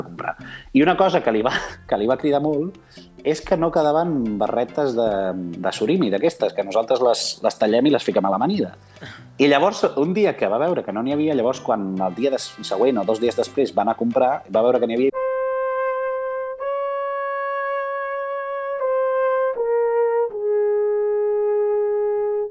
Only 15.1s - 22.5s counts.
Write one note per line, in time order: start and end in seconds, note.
15.12 16.58 C5
16.58 18.80 C#5
18.80 19.54 C5
19.55 20.30 A#4
20.30 22.50 G#4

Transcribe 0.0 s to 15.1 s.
a comprar. I una cosa que li va, que li va cridar molt és que no quedaven barretes de, de surimi, d'aquestes, que nosaltres les, les tallem i les fiquem a l'amanida. I llavors, un dia que va veure que no n'hi havia, llavors quan el dia des, següent o dos dies després va anar a comprar, va veure que n'hi havia